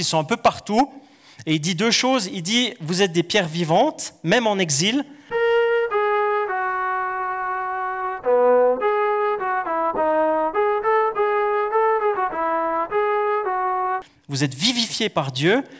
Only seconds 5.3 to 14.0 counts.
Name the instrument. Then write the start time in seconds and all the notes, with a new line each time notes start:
trombone
5.31 A#4
5.91 G#4
6.48 F#4
8.23 B3
8.80 G#4
9.39 F#4
9.65 E4
9.96 D#4
10.53 G#4
10.82 A4
11.15 G#4
11.71 A4
12.00 G#4
12.16 F#4
12.31 E4
12.90 G#4
13.44 F#4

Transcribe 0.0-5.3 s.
ils sont un peu partout. Et il dit deux choses. Il dit, vous êtes des pierres vivantes, même en exil.